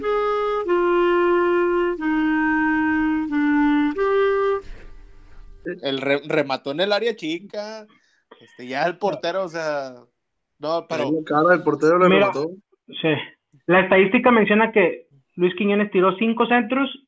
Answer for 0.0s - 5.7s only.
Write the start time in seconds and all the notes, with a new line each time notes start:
0.00 G#4
0.65 F4
1.97 D#4
3.28 D4
3.95 G4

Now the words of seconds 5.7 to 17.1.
el, remató en el área chica, este, ya el portero, o sea, no, pero. el portero le remató. Sí. La estadística menciona que Luis Quiñones tiró cinco centros